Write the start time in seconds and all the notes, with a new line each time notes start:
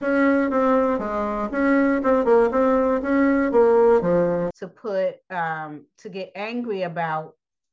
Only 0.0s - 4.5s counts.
0.01 C#4
0.50 C4
0.98 G#3
1.51 C#4
2.03 C4
2.24 A#3
2.51 C4
3.01 C#4
3.51 A#3
4.01 F3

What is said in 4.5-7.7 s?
to put um, to get angry about